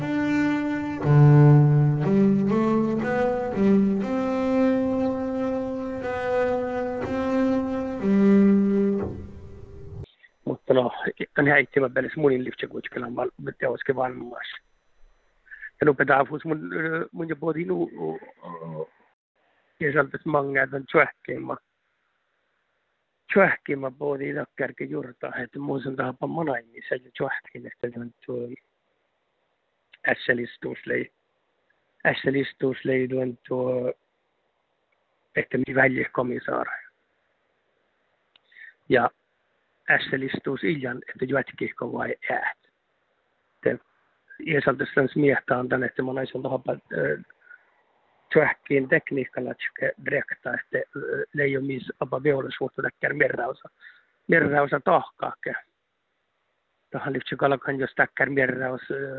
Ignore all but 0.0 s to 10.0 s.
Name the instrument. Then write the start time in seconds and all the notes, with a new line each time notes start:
double bass
0.00 D4
1.04 D3
2.03 G3
2.50 A3
3.02 B3
3.53 G3
4.02 C4
6.02 B3
7.04 C4
8.00 G3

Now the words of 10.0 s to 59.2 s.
Mutta no, tämän häittivä pelis munin lyhtsä kuitenkin on teoske vanmas. Ja pedafus mun, mun jo både nu ja saltas många den tjöhkeimma. Tjöhkeimma både i dakkärke jurta, että muisen tahapa monaimissa ja tjöhkein, että den tuo ässelistuslei. Ässelistuslei den tuo että mi välje komisar. Ja ässelistus illan, että juotkihko vai äät. Te Iesaltestans miehtaan tänne, että mä naisin tahapa työhkiin tekniikalla direkta, että leijo mis apa veollisuutta täkkär merrausa. Merrausa tahkaakke. Tähän lyhtsä kalkan jos täkkär merraus